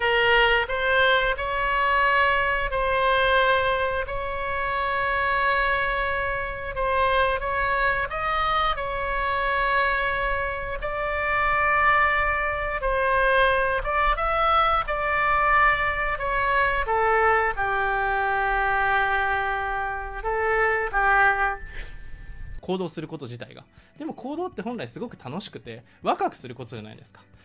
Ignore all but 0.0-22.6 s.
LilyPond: \new Staff \with { instrumentName = "oboe" } { \time 4/4 \tempo 4 = 89 ais'4 c''4 cis''2 | c''2 cis''2~ | cis''2 c''4 cis''4 | dis''4 cis''2. |
d''2. c''4~ | c''8 d''8 e''4 d''2 | cis''4 a'4 g'2~ | g'2 a'4 g'4 | }